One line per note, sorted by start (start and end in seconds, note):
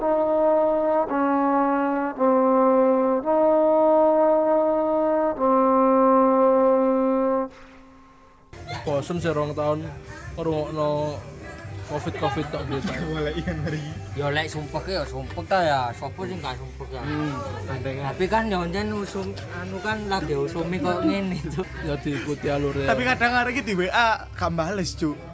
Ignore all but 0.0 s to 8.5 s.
0.00 1.07 D#4
1.09 2.15 C#4
2.15 3.22 C4
3.22 5.36 D#4
5.36 7.50 C4